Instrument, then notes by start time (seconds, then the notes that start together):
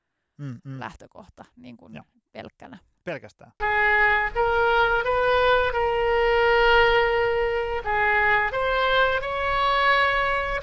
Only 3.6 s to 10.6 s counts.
oboe
3.60 G#4
4.35 A#4
5.04 B4
5.72 A#4
7.84 G#4
8.52 C5
9.21 C#5